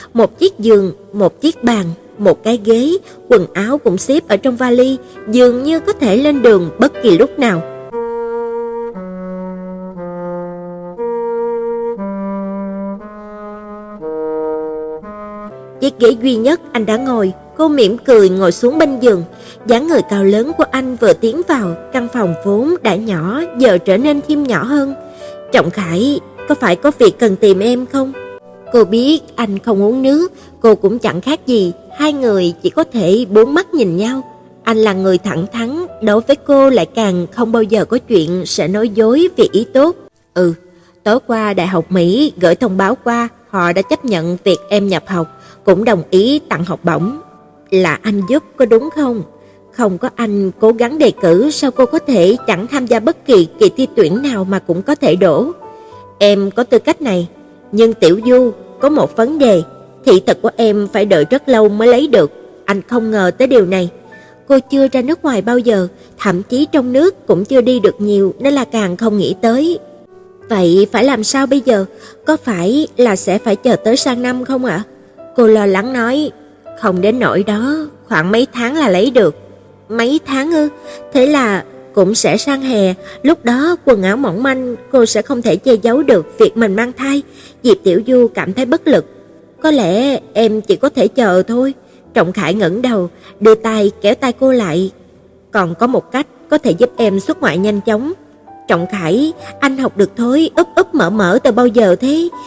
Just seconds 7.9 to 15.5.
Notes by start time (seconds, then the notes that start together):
7.90 A#3
8.93 F#3
9.94 F3
10.96 A#3
11.96 G3
12.98 G#3
13.99 D#3
15.01 G#3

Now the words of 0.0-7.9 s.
một chiếc giường, một chiếc bàn, một cái ghế, quần áo cũng xếp ở trong vali, dường như có thể lên đường bất kỳ lúc nào.